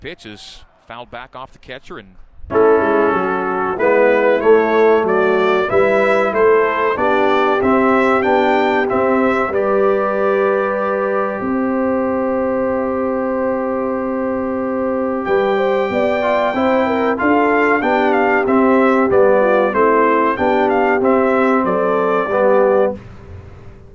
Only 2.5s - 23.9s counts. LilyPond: <<
  \new Staff \with { instrumentName = "trumpet" } { \time 4/4 \tempo 4 = 94 a'2 b'4 cis''4 | d''4 e''4 c''4 d''4 | e''4 g''4 e''4 d''4~ | d''2 e''2~ |
e''1 | g''2. f''4 | g''8 f''8 e''4 d''4 c''4 | g''8 f''8 e''4 d''2 | }
  \new Staff \with { instrumentName = "horn" } { \time 4/4 e'4 fis'4 e'2 | fis'4 b'4 a'4 g'4~ | g'2. b'4~ | b'2 c''2~ |
c''1 | b'8 c''8 d''4 c''8 ais'8 a'4 | g'2~ g'8 f'8 e'4 | g'2 a'4 g'4 | }
  \new Staff \with { instrumentName = "trombone" } { \time 4/4 cis'2 b4 a4~ | a4 e'2 d'4 | c'4 d'4 c'4 g'4~ | g'1~ |
g'1~ | g'4. f'8 e'4 f'4 | d'4 c'4 b4 c'4 | d'4 c'2 b4 | }
  \new Staff \with { instrumentName = "tuba" } { \time 4/4 a8 gis8 fis4 gis4 a4 | fis4 g4 a4 b4 | c'4 b4 c'4 g4~ | g2 c'2~ |
c'1 | g4 b4 c'4 d'4 | b4 c'4 g4 a4 | b4 c'4 fis4 g4 | }
>>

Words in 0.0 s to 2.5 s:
pitch is fouled back off the catcher and